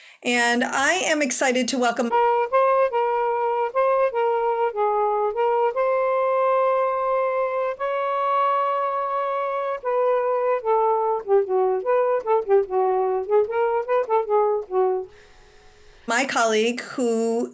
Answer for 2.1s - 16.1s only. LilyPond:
\new Staff \with { instrumentName = "saxophone" } { \time 4/4 \tempo 4 = 148 ais'4 c''4 ais'2 | c''4 ais'4. gis'4. | ais'4 c''2.~ | c''2 cis''2~ |
cis''2. b'4~ | b'4 a'4. g'8 fis'4 | b'4 a'8 g'8 fis'4. gis'8 | ais'4 b'8 a'8 gis'4 fis'4 | }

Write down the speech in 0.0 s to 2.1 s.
And I am excited to welcome